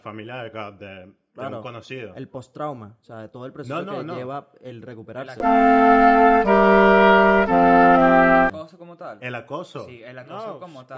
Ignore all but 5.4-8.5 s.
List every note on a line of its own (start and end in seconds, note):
5.40 6.43 A3
5.40 6.43 C4
5.40 6.45 A4
5.40 6.43 F5
6.43 7.46 G3
6.43 7.46 G4
6.43 7.46 A#4
6.43 7.48 E5
7.46 8.50 F3
7.46 8.49 C4
7.46 7.98 A4
7.46 7.96 F5
7.96 8.50 G4
7.96 8.48 E5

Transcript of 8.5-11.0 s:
acoso como tal? El acoso. Sí, el acoso No, como tal.